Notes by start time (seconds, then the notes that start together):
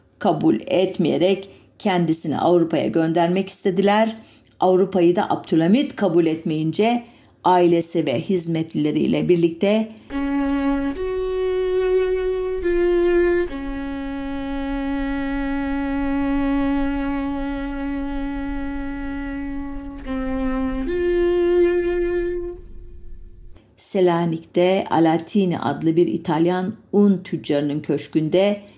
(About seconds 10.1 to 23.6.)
10.10 C#4
10.95 F#4
12.62 F4
13.49 C#4
20.05 C4
20.87 F4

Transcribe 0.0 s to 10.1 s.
kabul etmeyerek kendisini Avrupa'ya göndermek istediler. Avrupa'yı da Abdülhamit kabul etmeyince ailesi ve hizmetlileriyle birlikte